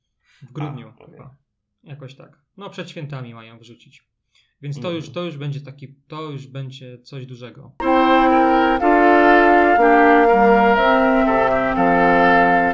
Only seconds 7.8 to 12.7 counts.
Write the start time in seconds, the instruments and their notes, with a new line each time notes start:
7.80 bassoon C4, clarinet E4, oboe C5, flute G5
8.30 oboe A#4
8.79 bassoon D4, clarinet F4, oboe A4, flute F5
9.77 bassoon A#3, clarinet D4, oboe G4
10.27 clarinet G3, oboe A#4
10.74 bassoon C4, clarinet C4, flute E5
11.25 bassoon C3, oboe A4
11.50 oboe G4
11.75 bassoon F3, oboe A4, flute F5